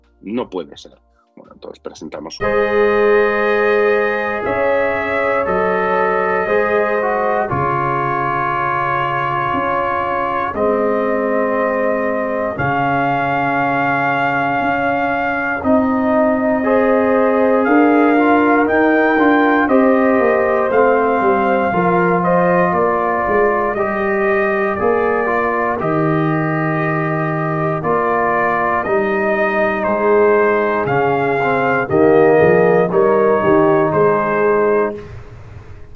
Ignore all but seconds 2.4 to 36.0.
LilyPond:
<<
  \new Staff \with { instrumentName = "trumpet" } { \time 4/4 \tempo 4 = 59 dis''2 e''4 dis''4~ | dis''4 cis''2. | dis''2 f''2~ | f''4 dis''2 f''4 |
g''4 dis''4 f''4. dis''8 | d''4 dis''4 d''4 dis''4~ | dis''4 d''4 dis''4 c''4 | f''4 dis''4 cis''4 c''4 | }
  \new Staff \with { instrumentName = "horn" } { \time 4/4 c''2 cis''2 | c''4 gis'2.~ | gis'1~ | gis'2 c''4 ais'4~ |
ais'4 c''2 ais'8 c''8 | ais'1~ | ais'2. gis'4~ | gis'4 g'8 gis'8 ais'8 g'8 gis'4 | }
  \new Staff \with { instrumentName = "trombone" } { \time 4/4 gis'2. a'4 | gis'8 fis'8 f'2. | c'2 cis'2~ | cis'4 dis'4 gis'4. f'8 |
dis'8 f'8 g'4 c'4 f'4~ | f'4 g'4 gis'8 f'8 g'4~ | g'4 f'4 dis'2 | cis'8 c'8 ais4 dis'2 | }
  \new Staff \with { instrumentName = "tuba" } { \time 4/4 gis2 cis'4 fis4 | gis4 cis2 cis'4 | gis2 cis2 | cis'4 c'2 d'4 |
dis'8 d'8 c'8 ais8 a8 g8 f4 | ais8 gis8 g4 ais4 dis4~ | dis4 ais4 g4 gis4 | cis4 dis8 f8 g8 dis8 gis4 | }
>>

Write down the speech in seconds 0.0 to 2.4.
no puede ser. Bueno, entonces presentamos